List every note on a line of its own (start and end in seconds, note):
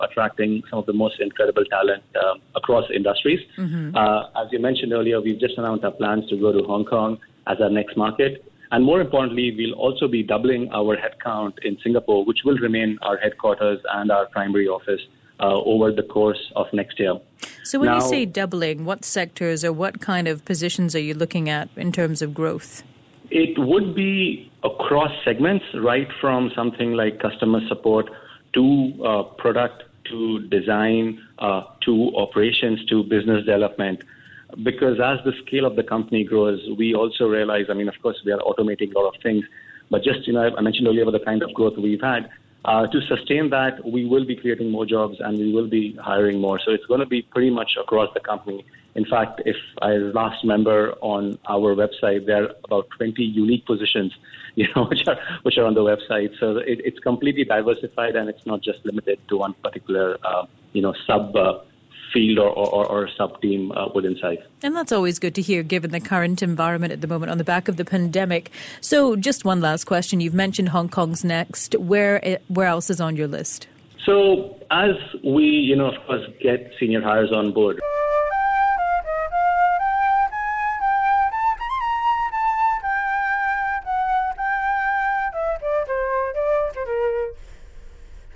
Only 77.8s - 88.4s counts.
77.80 78.30 D5
78.30 78.77 G5
78.77 79.02 F5
79.04 79.29 D#5
79.30 79.78 F5
79.78 80.29 G5
80.30 80.80 G#5
80.80 81.30 G5
81.31 81.56 A5
81.59 81.69 A#5
81.69 81.80 C6
81.80 82.31 A#5
82.31 82.81 A5
82.81 83.82 G5
83.83 84.33 F#5
84.37 85.32 G5
85.32 85.58 E5
85.61 85.86 D5
85.87 86.34 C5
86.34 86.72 D5
86.75 86.85 C5
86.85 87.35 A#4